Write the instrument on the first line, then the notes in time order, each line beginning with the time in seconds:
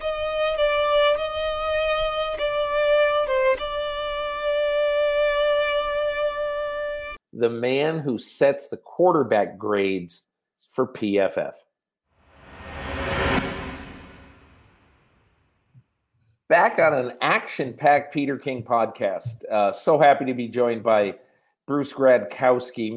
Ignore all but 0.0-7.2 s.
violin
0.00 D#5
0.57 D5
1.17 D#5
2.38 D5
3.26 C5
3.58 D5